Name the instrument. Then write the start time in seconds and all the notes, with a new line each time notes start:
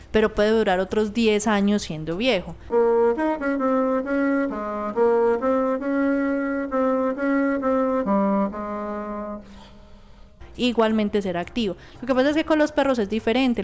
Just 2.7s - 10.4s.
bassoon
2.70 A#3
3.16 D#4
3.39 C#4
3.58 C4
4.04 C#4
4.49 G#3
4.94 A#3
5.40 C4
5.79 C#4
6.70 C4
7.15 C#4
7.61 C4
8.05 G3
8.51 G#3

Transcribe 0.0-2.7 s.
pero puede durar otros 10 años siendo viejo.